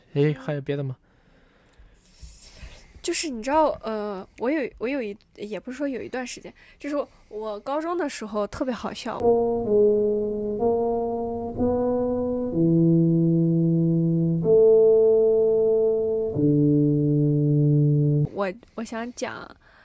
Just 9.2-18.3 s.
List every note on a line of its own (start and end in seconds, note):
9.20 9.65 A#3
9.65 10.59 G#3
10.59 11.54 A#3
11.58 12.52 B3
12.52 14.43 E3
14.43 16.34 A3
16.35 18.25 D3